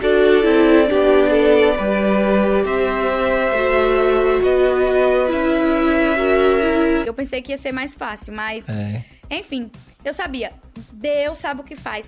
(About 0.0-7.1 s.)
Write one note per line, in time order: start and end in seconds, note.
0.00 0.44 D4
0.00 0.42 F#4
0.00 0.89 A4
0.00 2.65 D5
0.42 0.89 C4
0.42 0.87 E4
0.87 1.78 B3
0.87 1.75 D4
0.87 1.30 G4
1.30 1.74 A4
1.76 2.65 G3
1.76 3.55 G4
1.76 2.64 B4
2.65 3.51 C4
2.65 4.41 C5
2.65 4.42 E5
3.51 4.39 A3
3.51 5.27 F#4
4.43 5.31 B3
4.43 6.17 B4
4.43 5.31 D#5
5.27 7.06 C#4
5.27 6.16 E4
5.27 7.06 E5
6.16 6.60 F#4
6.16 7.06 A#4
6.61 7.05 E4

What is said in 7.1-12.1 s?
Eu pensei que ia ser mais fácil, mas. É. Enfim, eu sabia. Deus sabe o que faz.